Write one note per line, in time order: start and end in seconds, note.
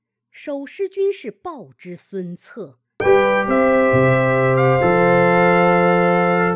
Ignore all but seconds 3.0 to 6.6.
3.00 3.47 G3
3.00 4.80 G4
3.00 3.46 B4
3.00 3.44 G5
3.47 3.91 C4
3.47 6.55 C5
3.47 4.56 E5
3.92 4.80 C3
4.56 6.55 F5
4.81 6.55 F3
4.81 6.55 A4